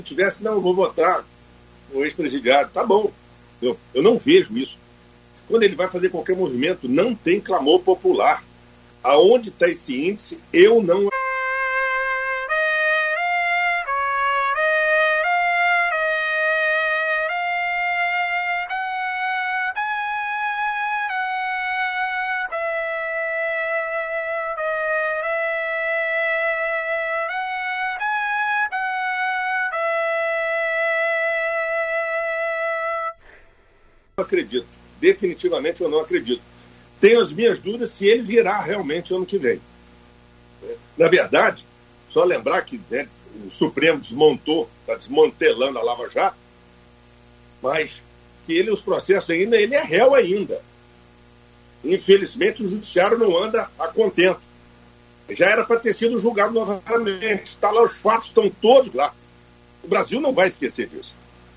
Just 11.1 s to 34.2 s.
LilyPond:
\new Staff \with { instrumentName = "trumpet" } { \time 4/4 \tempo 4 = 87 c''2 dis''4 f''4 | cis''4 dis''4 f''4 dis''4~ | dis''4 f''2 fis''4~ | fis''8 gis''2 fis''4.~ |
fis''8 e''2. dis''8~ | dis''8 e''2. fis''8~ | fis''8 gis''4 fis''4. e''4~ | e''1 | }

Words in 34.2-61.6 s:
acredito. Definitivamente eu não acredito. Tenho as minhas dúvidas se ele virá realmente ano que vem. Na verdade, só lembrar que né, o Supremo desmontou, está desmantelando a Lava Jato, mas que ele, os processos ainda, ele é réu ainda. Infelizmente, o judiciário não anda a contento. Já era para ter sido julgado novamente. Está lá, os fatos estão todos lá. O Brasil não vai esquecer disso.